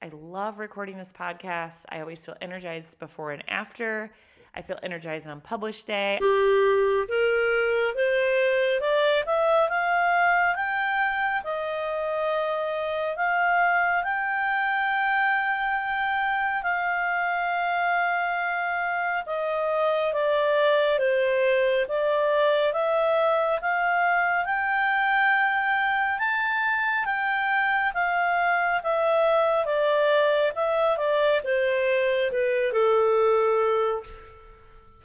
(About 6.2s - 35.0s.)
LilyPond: \new Staff \with { instrumentName = "clarinet" } { \time 4/4 \tempo 4 = 69 g'4 ais'4 c''4 d''8 e''8 | f''4 g''4 dis''2 | f''4 g''2. | f''2. dis''4 |
d''4 c''4 d''4 e''4 | f''4 g''2 a''4 | g''4 f''4 e''4 d''4 | e''8 d''8 c''4 b'8 a'4. | }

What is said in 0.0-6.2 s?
I love recording this podcast. I always feel energized before and after. I feel energized on published day.